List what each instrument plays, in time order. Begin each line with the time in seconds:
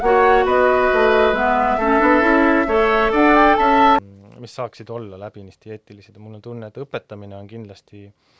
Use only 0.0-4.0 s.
0.00 bassoon A#3, clarinet F#4, oboe C#5, flute F#5
0.45 bassoon B3, oboe B4, flute D#5
0.93 bassoon A3
1.32 bassoon G#3, clarinet B3, flute E5
1.78 bassoon A3, clarinet C#4, oboe A4
1.99 bassoon B3, clarinet D4
2.21 bassoon C#4, clarinet E4
2.67 bassoon A3, clarinet A4, oboe C#5
3.11 bassoon D4, oboe D5, flute F#5
3.35 flute G5
3.56 bassoon C#4, oboe E5, flute A5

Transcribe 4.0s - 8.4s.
mis saaksid olla läbinisti eetilised. Ja mul on tunne, et õpetamine on kindlasti